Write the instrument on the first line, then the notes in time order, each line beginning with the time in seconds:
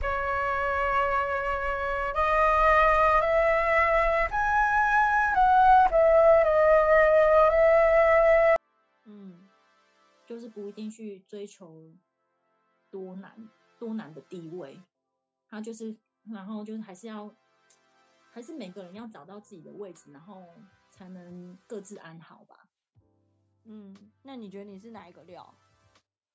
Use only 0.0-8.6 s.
flute
0.02 C#5
2.14 D#5
3.21 E5
4.31 G#5
5.34 F#5
5.90 E5
6.43 D#5
7.50 E5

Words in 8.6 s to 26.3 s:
嗯就是不一定去追求多难多难的地位，他就是，然后就是还是要，还是每个人要找到自己的位置，然后才能各自安好吧。嗯，那你觉得你是哪一个料？